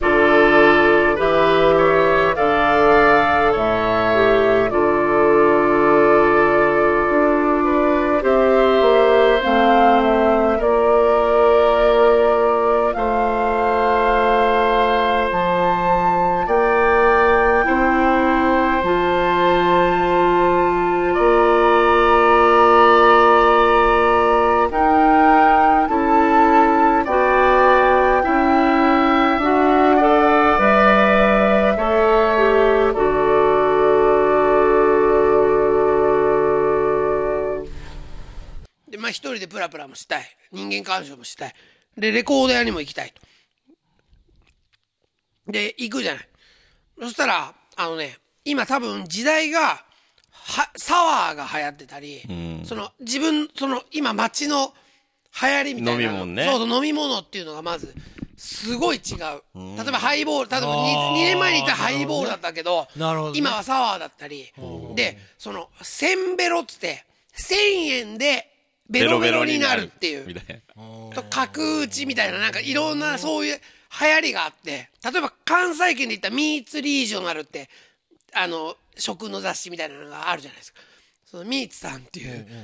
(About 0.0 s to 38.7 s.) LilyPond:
<<
  \new Staff \with { instrumentName = "flute" } { \time 4/4 \tempo 4 = 51 d''4 e''4 f''4 e''4 | d''2. e''4 | f''8 e''8 d''2 f''4~ | f''4 a''4 g''2 |
a''2 ais''2~ | ais''4 g''4 a''4 g''4~ | g''4 fis''4 e''2 | d''1 | }
  \new Staff \with { instrumentName = "oboe" } { \time 4/4 a'4 b'8 cis''8 d''4 cis''4 | a'2~ a'8 b'8 c''4~ | c''4 ais'2 c''4~ | c''2 d''4 c''4~ |
c''2 d''2~ | d''4 ais'4 a'4 d''4 | e''4. d''4. cis''4 | a'1 | }
  \new Staff \with { instrumentName = "clarinet" } { \time 4/4 f'4 g'4 a'4. g'8 | f'2. g'4 | c'4 f'2.~ | f'2. e'4 |
f'1~ | f'4 dis'4 e'4 fis'4 | e'4 fis'8 a'8 b'4 a'8 g'8 | fis'1 | }
  \new Staff \with { instrumentName = "bassoon" } { \time 4/4 d4 e4 d4 a,4 | d2 d'4 c'8 ais8 | a4 ais2 a4~ | a4 f4 ais4 c'4 |
f2 ais2~ | ais4 dis'4 cis'4 b4 | cis'4 d'4 g4 a4 | d1 | }
>>